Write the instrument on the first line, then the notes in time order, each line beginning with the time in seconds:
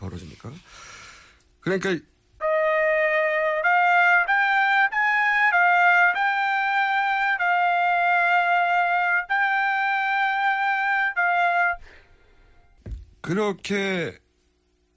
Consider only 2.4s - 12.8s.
trumpet
2.40 D#5
3.63 F5
4.27 G5
4.91 G#5
5.51 F5
6.14 G5
7.39 F5
9.28 G5
11.15 F5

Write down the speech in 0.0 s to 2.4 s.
벌어지니까. 그러니까